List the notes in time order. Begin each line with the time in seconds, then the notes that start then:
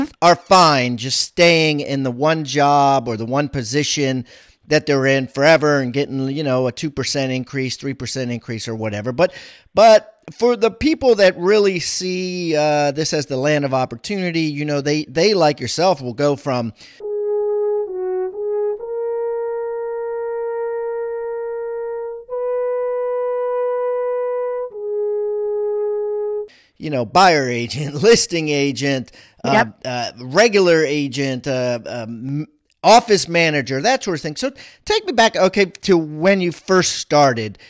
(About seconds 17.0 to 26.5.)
17.00 G#4
17.87 F#4
18.32 G#4
18.79 A#4
22.28 B4
24.71 G#4